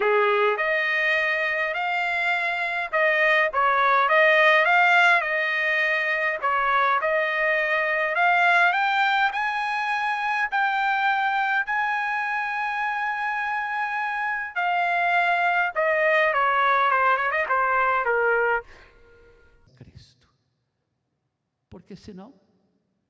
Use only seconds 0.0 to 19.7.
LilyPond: \new Staff \with { instrumentName = "trumpet" } { \time 4/4 \tempo 4 = 103 gis'4 dis''2 f''4~ | f''4 dis''4 cis''4 dis''4 | f''4 dis''2 cis''4 | dis''2 f''4 g''4 |
gis''2 g''2 | gis''1~ | gis''4 f''2 dis''4 | cis''4 c''8 cis''16 dis''16 c''4 ais'4 | }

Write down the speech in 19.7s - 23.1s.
Cristo. Porque senão,